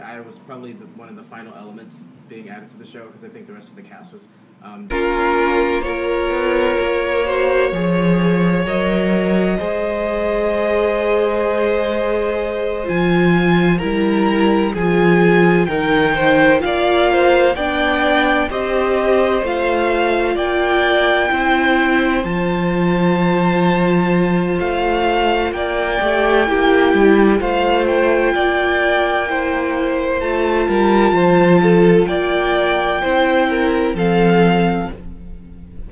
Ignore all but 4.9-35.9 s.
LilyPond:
<<
  \new Staff \with { instrumentName = "violin" } { \time 4/4 \tempo 4 = 64 ais'4 cis''2. | dis''1~ | dis''8 gis''4 ais''4 gis''4 g''8~ | g''8 f''4 g''4 dis''4 f''8~ |
f''8 g''2 a''4.~ | a''4 f''4 g''2 | f''8 g''2~ g''8 a''4~ | a''4 g''2 f''4 | }
  \new Staff \with { instrumentName = "violin" } { \time 4/4 f'4 ais'4. c''8 cis''4~ | cis''4 c''2.~ | c''4. ais'4 gis'4 ais'8 | c''8 d''8 c''8 d''4 c''4.~ |
c''8 d''4 c''2~ c''8~ | c''2 d''4 g'4 | c''4 d''4 c''4. ais'8 | c''8 a'8 d''4 c''8 ais'8 a'4 | }
  \new Staff \with { instrumentName = "viola" } { \time 4/4 cis'4 f'4. fis'8 gis'4 | ais'4 gis'2.~ | gis'8 f'4 e'4 f'4 dis'8~ | dis'8 f'4 d'4 g'4 f'8~ |
f'4. e'4 f'4.~ | f'2~ f'8 g'8 e'4 | f'2 e'4 f'4~ | f'2 e'4 c'4 | }
  \new Staff \with { instrumentName = "cello" } { \time 4/4 ais4. b8 ais4 f4 | fis4 gis2.~ | gis8 f4 g4 f4 dis8~ | dis8 ais4 b4 c'4 a8~ |
a8 ais4 c'4 f4.~ | f4 a4 ais8 a8 ais8 g8 | a4 ais2 a8 g8 | f4 ais4 c'4 f4 | }
>>